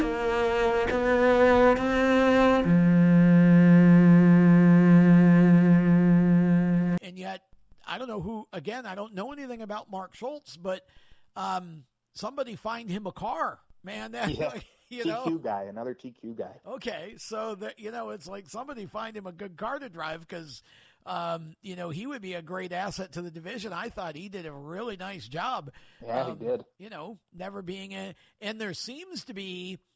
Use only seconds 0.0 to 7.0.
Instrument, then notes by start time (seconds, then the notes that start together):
cello
0.00 A#3
0.90 B3
1.76 C4
2.64 F3